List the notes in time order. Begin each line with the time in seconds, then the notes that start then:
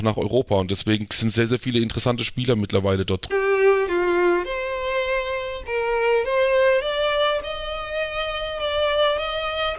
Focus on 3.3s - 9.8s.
3.30 G4
3.88 F4
4.45 C5
5.66 A#4
6.24 C5
6.81 D5
7.43 D#5
8.59 D5
9.18 D#5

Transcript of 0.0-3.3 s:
nach Europa und deswegen sind sehr, sehr viele interessante Spieler mittlerweile dort